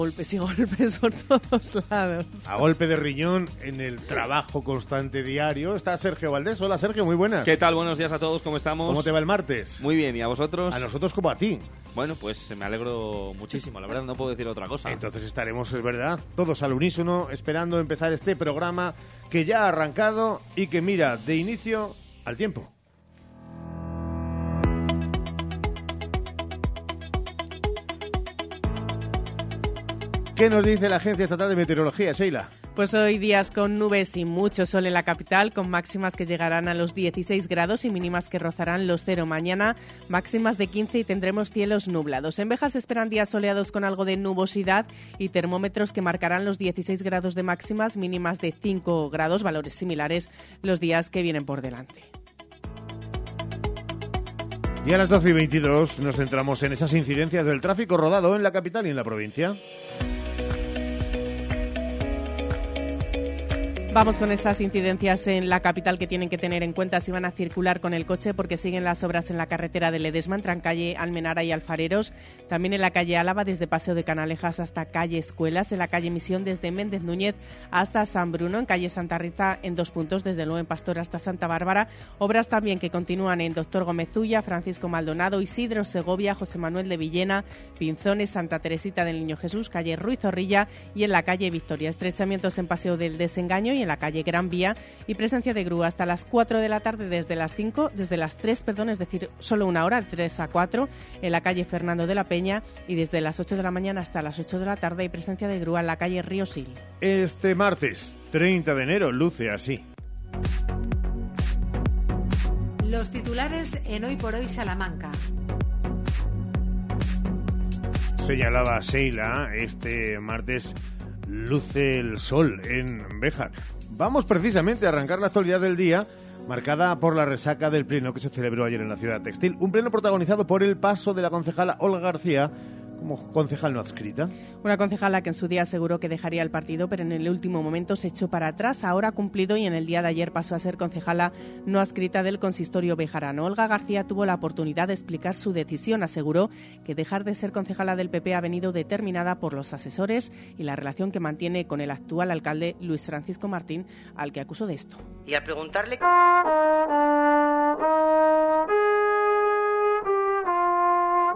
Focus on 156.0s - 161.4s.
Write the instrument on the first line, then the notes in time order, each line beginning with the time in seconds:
trombone
156.01 F4
156.45 D#4
156.88 D4
157.80 D#4
158.67 G#4
160.04 G4
160.45 F4